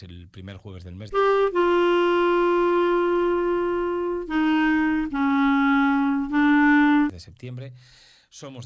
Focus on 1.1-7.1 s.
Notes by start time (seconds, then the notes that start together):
1.12 G4
1.52 F4
4.27 D#4
5.11 C#4
6.30 D4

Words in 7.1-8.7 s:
de septiembre. Somos